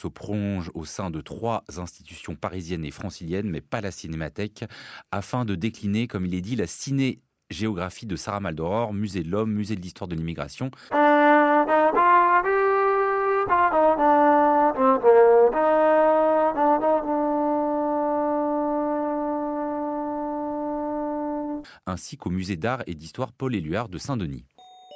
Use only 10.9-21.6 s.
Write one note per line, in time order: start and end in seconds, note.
10.92 11.67 D4
11.67 11.93 D#4
11.95 12.44 F4
12.44 13.46 G4
13.49 13.72 F4
13.72 13.97 D#4
13.97 14.74 D4
14.74 15.00 C4
15.00 15.52 A#3
15.52 16.54 D#4
16.54 16.80 D4
16.80 17.03 D#4
17.03 21.64 D4